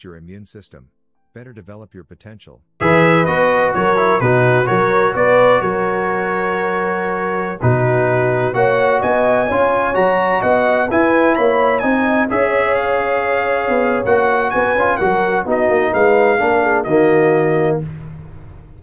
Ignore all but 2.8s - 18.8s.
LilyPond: <<
  \new Staff \with { instrumentName = "trumpet" } { \time 4/4 \tempo 4 = 128 e''4 dis''4 cis''4 b'4 | cis''4 d''4 cis''2~ | cis''2~ cis''16 b'4.~ b'16~ | b'16 fis''4 gis''2 ais''8.~ |
ais''16 fis''4 gis''4 b''4 gis''8.~ | gis''16 e''4 f''2~ f''8. | fis''4 gis''4 fis''4 dis''4 | f''2 dis''2 | }
  \new Staff \with { instrumentName = "horn" } { \time 4/4 b'2 ais'4 fis'4 | ais'4 b'4 ais'2~ | ais'2~ ais'16 fis'4.~ fis'16~ | fis'16 cis''4 dis''4 cis''4.~ cis''16~ |
cis''16 dis''4 b'4 cis''4 dis''8.~ | dis''16 cis''2.~ cis''8.~ | cis''4 b'4 ais'4 fis'4 | b'4 ais'8 gis'8 fis'2 | }
  \new Staff \with { instrumentName = "trombone" } { \time 4/4 gis'4 fis'4. e'8 dis'4 | fis'1~ | fis'2~ fis'16 dis'4.~ dis'16~ | dis'16 fis'2 f'4 fis'8.~ |
fis'4~ fis'16 e'2 dis'8.~ | dis'16 gis'2.~ gis'8. | fis'4. f'8 fis'4 dis'4~ | dis'4 d'4 ais2 | }
  \new Staff \with { instrumentName = "tuba" } { \time 4/4 e4 b4 fis4 b,4 | fis4 b4 fis2~ | fis2~ fis16 b,4.~ b,16~ | b,16 ais4 b4 cis'4 fis8.~ |
fis16 b4 e'4 ais4 c'8.~ | c'16 cis'2. b8. | ais4 b8 cis'8 fis4 b8 ais8 | gis4 ais4 dis2 | }
>>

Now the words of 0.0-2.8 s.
your immune system, better develop your potential,